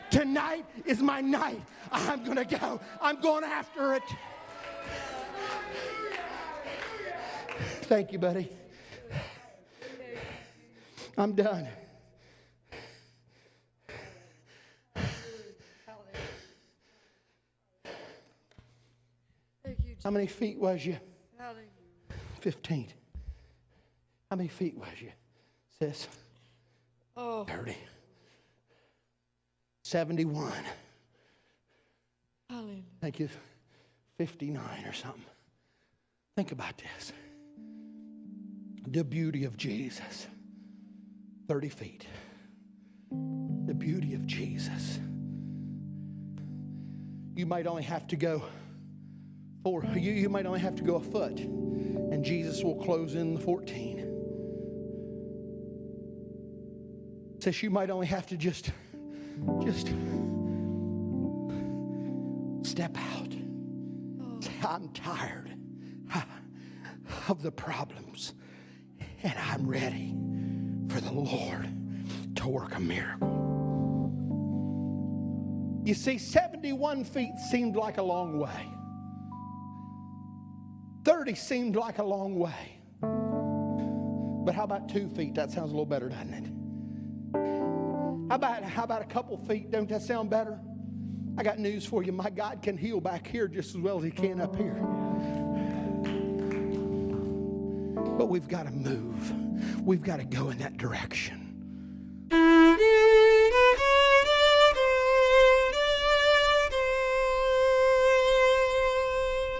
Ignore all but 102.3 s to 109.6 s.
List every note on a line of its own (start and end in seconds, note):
102.31 102.78 E4
102.78 103.50 A4
103.50 103.75 B4
103.77 104.24 C#5
104.24 104.73 D5
104.75 105.72 C5
105.72 106.69 D5
106.70 109.60 C5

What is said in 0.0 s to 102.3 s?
Tonight is my night. I'm going to go. I'm going after it. Thank you, buddy. I'm done. How many feet was you? 15. How many feet was you, sis? Oh. 30. 71. Hallelujah. Thank you. 59 or something. Think about this. The beauty of Jesus. 30 feet. The beauty of Jesus. You might only have to go four, you, you might only have to go a foot, and Jesus will close in the 14. Says you might only have to just, just step out. I'm tired of the problems, and I'm ready for the Lord to work a miracle. You see, 71 feet seemed like a long way. 30 seemed like a long way. But how about two feet? That sounds a little better, doesn't it? How about, how about a couple feet? Don't that sound better? I got news for you. My God can heal back here just as well as He can up here. But we've got to move, we've got to go in that direction.